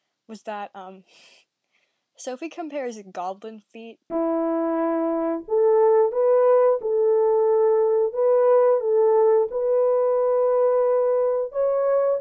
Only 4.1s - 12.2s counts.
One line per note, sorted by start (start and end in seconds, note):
4.10 5.43 E4
5.48 6.11 A4
6.11 6.79 B4
6.81 8.13 A4
8.13 8.80 B4
8.80 9.47 A4
9.51 11.52 B4
11.52 12.19 C#5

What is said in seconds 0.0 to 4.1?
was that um, Sophie compares goblin feet.